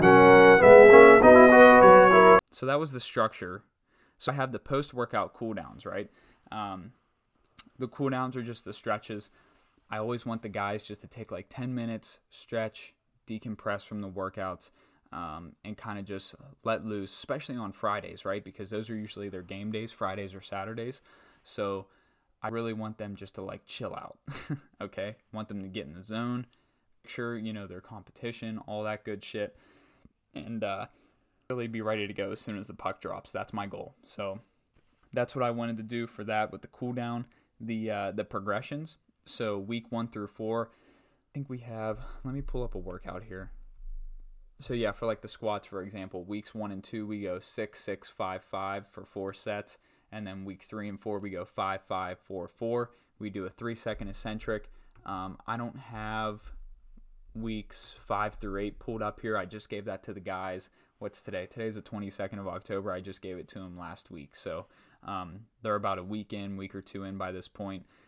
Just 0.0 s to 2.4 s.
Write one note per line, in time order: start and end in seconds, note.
0.00 0.60 F#3
0.00 0.58 C#4
0.00 0.61 A#4
0.00 0.62 F#5
0.58 0.90 G#3
0.58 0.88 B3
0.58 1.21 G#4
0.58 1.22 E5
0.90 1.20 A#3
0.90 1.20 C#4
1.22 1.81 B3
1.22 1.34 D#4
1.22 1.50 F#4
1.22 1.81 D#5
1.34 1.49 E4
1.50 2.10 F#4
1.50 2.10 B4
1.81 2.39 F#3
1.81 2.39 C#5
2.11 2.39 E4
2.11 2.39 A#4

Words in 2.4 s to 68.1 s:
So, that was the structure. So, I have the post workout cooldowns, right? Um, the cooldowns are just the stretches. I always want the guys just to take like 10 minutes, stretch, decompress from the workouts um, and kind of just let loose, especially on Fridays, right? Because those are usually their game days, Fridays or Saturdays. So I really want them just to like chill out, okay? Want them to get in the zone, make sure, you know, their competition, all that good shit, and uh, really be ready to go as soon as the puck drops. That's my goal. So that's what I wanted to do for that with the cooldown, the uh, the progressions. So week one through four, I think we have. Let me pull up a workout here so yeah, for like the squats, for example, weeks one and two we go six, six, five, five for four sets, and then week three and four we go five, five, four, four. We do a three second eccentric. Um, I don't have weeks five through eight pulled up here. I just gave that to the guys. What's today? Today's the 22nd of October. I just gave it to them last week, so um, they're about a week in, week or two in by this point,